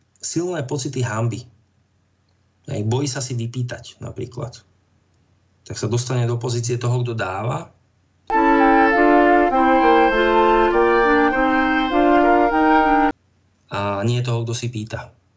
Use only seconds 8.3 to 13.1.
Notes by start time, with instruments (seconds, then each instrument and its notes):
8.30 bassoon C#4, clarinet E4, oboe A4, flute A5
8.59 flute G5
8.90 bassoon D4, clarinet F4, flute F5
9.49 bassoon C4, clarinet E4, oboe C5, flute G5
9.81 bassoon A#3
10.09 bassoon A3, clarinet F4, flute A5
10.71 bassoon A#3, oboe D5, flute G5
11.03 clarinet D4
11.31 bassoon C4, clarinet D#4, oboe C5
11.90 bassoon D4, clarinet F4, flute F5
12.23 oboe A#4
12.49 clarinet D#4, bassoon D#4, flute G5
12.83 clarinet D4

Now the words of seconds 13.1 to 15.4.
a nie toho, kto si pýta.